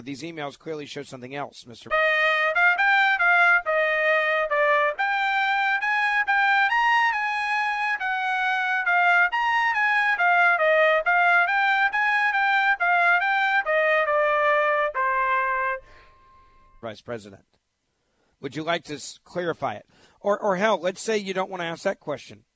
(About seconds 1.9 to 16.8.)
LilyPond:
\new Staff \with { instrumentName = "trumpet" } { \time 4/4 \tempo 4 = 138 dis''4. f''8 g''4 f''4 | dis''2 d''4 g''4~ | g''4 gis''4 g''4 ais''4 | gis''2 fis''2 |
f''4 ais''4 gis''4 f''4 | dis''4 f''4 g''4 gis''4 | g''4 f''4 g''4 dis''4 | d''2 c''2 | }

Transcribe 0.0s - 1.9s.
these emails clearly show something else, Mr.